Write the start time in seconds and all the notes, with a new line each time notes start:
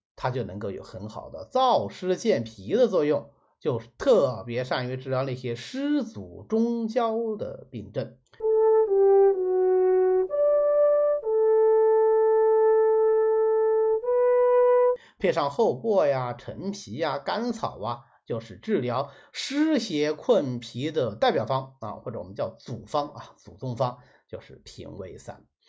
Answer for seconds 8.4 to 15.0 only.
8.40 A4
8.86 G4
9.33 F#4
10.29 D5
11.23 A4
14.02 B4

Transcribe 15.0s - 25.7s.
配上厚薄呀、陈皮呀、甘草啊，就是治疗湿邪困脾的代表方啊，或者我们叫祖方啊，祖宗方就是平胃散。